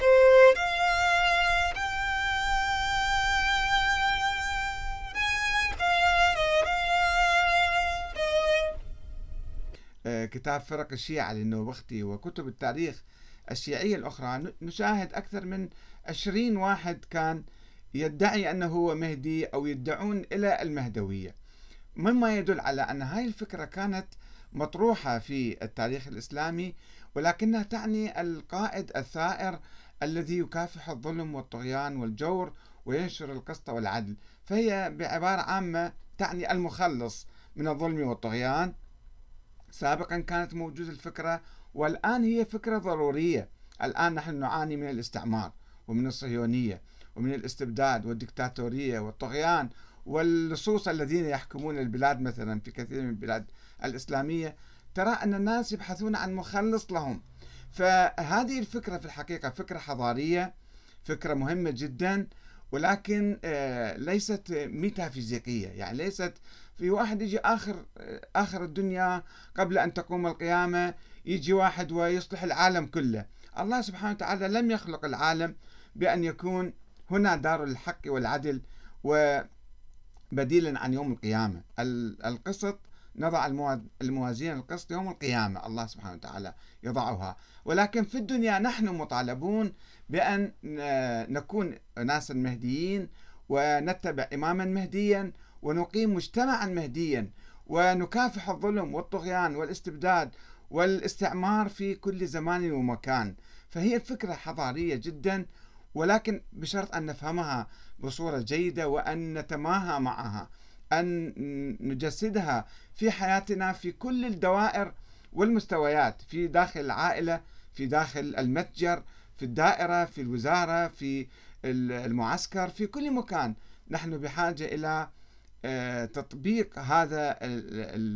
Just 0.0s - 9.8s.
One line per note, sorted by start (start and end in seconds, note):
0.00 0.55 C5
0.55 1.74 F5
1.75 5.14 G5
5.14 5.73 G#5
5.79 6.35 F5
6.35 6.65 D#5
6.65 8.13 F5
8.15 8.75 D#5